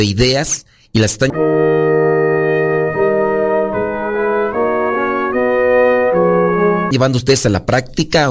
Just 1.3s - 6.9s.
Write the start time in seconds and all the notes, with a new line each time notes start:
1.30 D#3 A#3 G4 D#5
2.93 G3 D#4 A#4
3.71 G#3 G#4 B4
4.13 E4
4.52 A#3 D#4 F#4 C#5
4.94 C#4
5.32 B3 D#5
6.11 F3 G#4 C#5
6.55 G#3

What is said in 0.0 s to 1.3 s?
ideas y las están